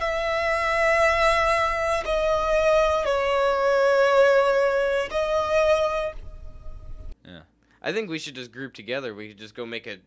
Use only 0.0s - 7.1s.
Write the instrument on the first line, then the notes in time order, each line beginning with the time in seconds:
violin
0.00 E5
2.05 D#5
3.05 C#5
5.11 D#5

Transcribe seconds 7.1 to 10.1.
I think we should just group together. We could just go make a,